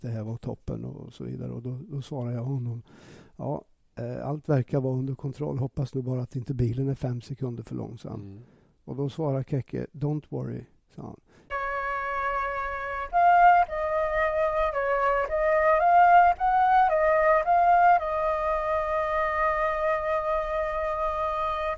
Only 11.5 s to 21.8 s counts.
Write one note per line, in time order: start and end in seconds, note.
11.50 13.08 C#5
13.11 13.65 F5
13.68 14.73 D#5
14.73 15.27 C#5
15.28 15.79 D#5
15.79 16.33 F5
16.38 16.89 F#5
16.89 17.43 D#5
17.45 17.99 F5
17.99 21.77 D#5